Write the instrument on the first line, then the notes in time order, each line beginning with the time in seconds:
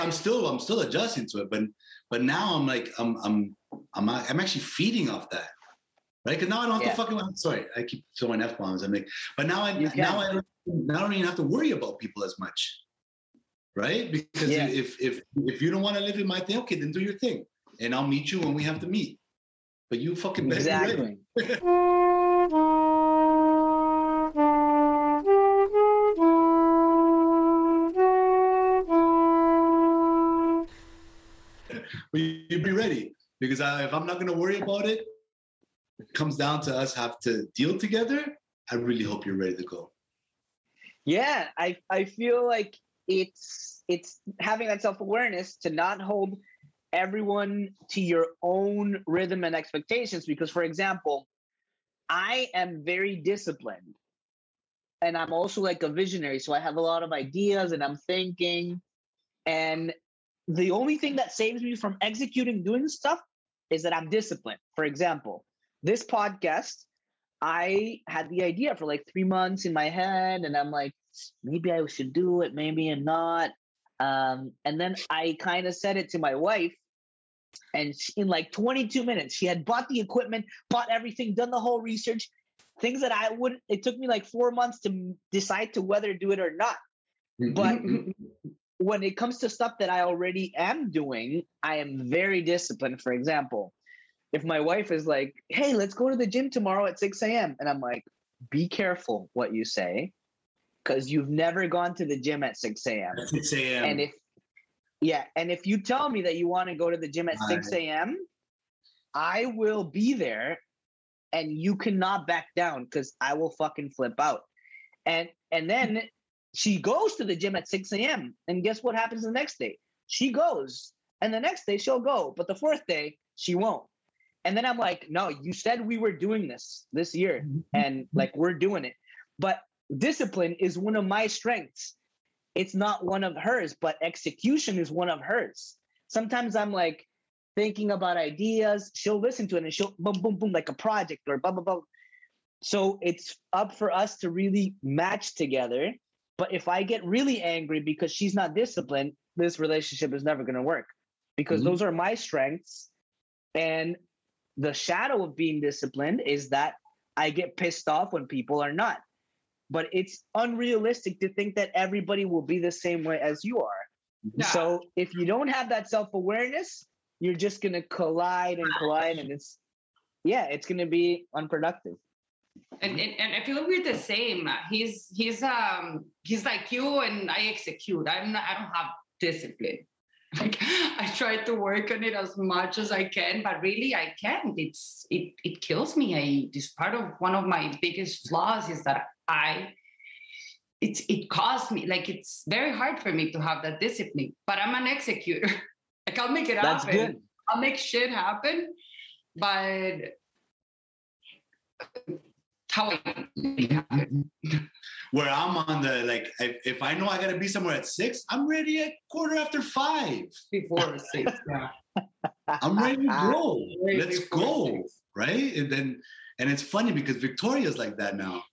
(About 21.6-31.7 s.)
saxophone
21.60 F4
22.48 D#4
24.31 D4
25.22 G4
25.69 G#4
26.13 E4
27.91 F#4
28.84 E4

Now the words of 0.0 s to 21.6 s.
I'm still I'm still adjusting to it, but but now I'm like I'm I'm I'm I'm actually feeding off that. Right? Because now I don't have Yeah. to fucking I'm sorry, I keep throwing F bombs. I'm like, but now I now I don't now I don't even have to worry about people as much. Right? Because Yeah. if if if you don't want to live in my thing, okay, then do your thing. And I'll meet you when we have to meet. But you fucking better be ready